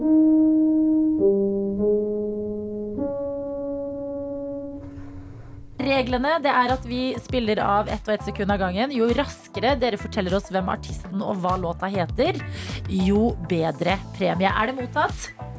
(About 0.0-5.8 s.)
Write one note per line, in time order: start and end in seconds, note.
0.00 1.19 D#4
1.19 1.78 G3
1.78 2.97 G#3
2.97 4.77 C#4